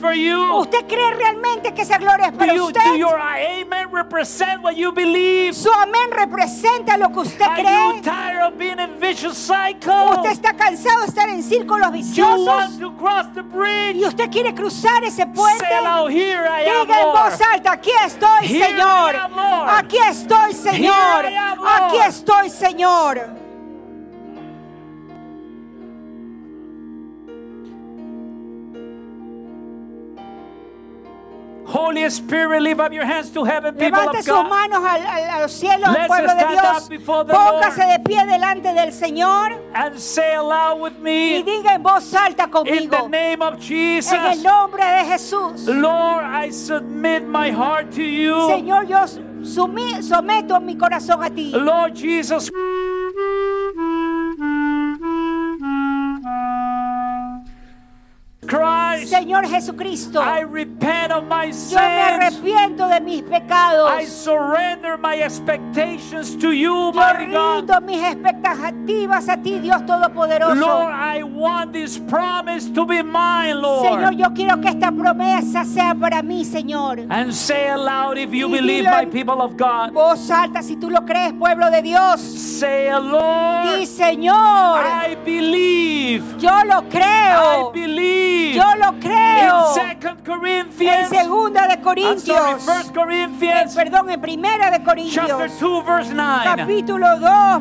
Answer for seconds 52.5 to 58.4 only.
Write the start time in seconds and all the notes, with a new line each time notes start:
52.50 F#4
53.13 G4
53.73 E4
54.36 D4
54.98 E4
55.57 C#4
56.20 B3